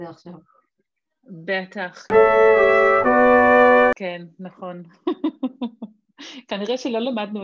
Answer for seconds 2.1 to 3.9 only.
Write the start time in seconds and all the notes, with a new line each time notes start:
2.10 A3 A4 C#5 E5
2.56 G4
3.03 B3 F#4 B4 D5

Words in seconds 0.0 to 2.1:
זה עכשיו. בטח,